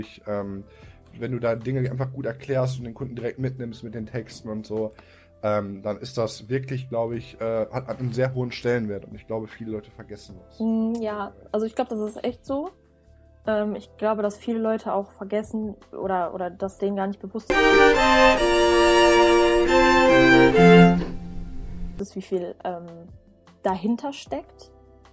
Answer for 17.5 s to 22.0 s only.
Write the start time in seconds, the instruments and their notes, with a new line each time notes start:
17.50 cello D#4, viola G4, violin G5
17.56 violin A#4
17.76 cello D4
17.92 cello C4, viola C5, violin D#5 A5
18.36 cello A#3, viola F4, violin D5 A#5
19.67 cello C4, violin C5 A5
20.08 cello C3, viola E4, violin G5
20.31 violin A#4
20.52 cello F3, viola C4, violin A4 F5